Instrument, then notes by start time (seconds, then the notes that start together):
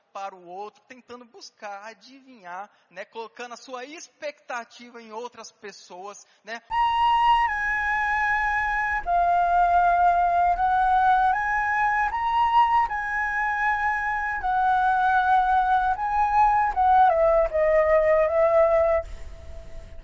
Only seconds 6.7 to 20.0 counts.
flute
6.70 A#5
7.47 G#5
9.05 F5
10.56 F#5
11.32 G#5
12.11 A#5
12.88 G#5
14.41 F#5
15.96 G#5
16.73 F#5
17.09 E5
17.50 D#5
18.27 E5